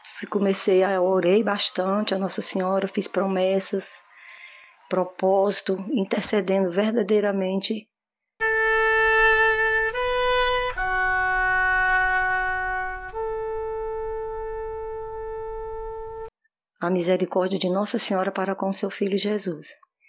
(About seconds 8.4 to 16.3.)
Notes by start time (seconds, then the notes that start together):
8.40 A4
9.93 B4
10.76 F#4
13.13 A4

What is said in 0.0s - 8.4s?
comecei a orei bastante a Nossa Senhora, fiz promessas, propósito, intercedendo verdadeiramente